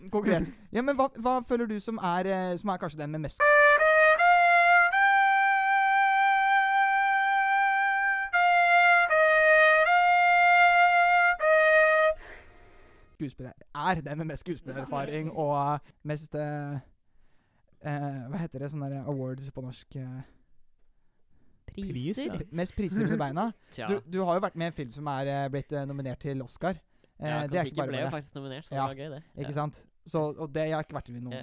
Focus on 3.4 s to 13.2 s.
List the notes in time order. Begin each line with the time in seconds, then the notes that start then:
3.40 D5
3.78 D#5
4.18 F5
4.91 G5
8.32 F5
9.09 D#5
9.85 F5
11.39 D#5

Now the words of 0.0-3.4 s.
Ja, konkret. Ja, men hva, hva føler du som er, eh, som er kanskje den med mest